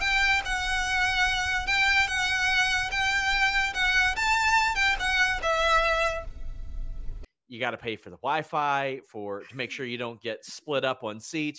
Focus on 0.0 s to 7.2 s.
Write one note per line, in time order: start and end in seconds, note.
0.00 0.41 G5
0.45 1.66 F#5
1.66 2.07 G5
2.07 2.90 F#5
2.91 3.73 G5
3.74 4.15 F#5
4.15 4.75 A5
4.75 4.95 G5
4.99 5.40 F#5
5.42 6.24 E5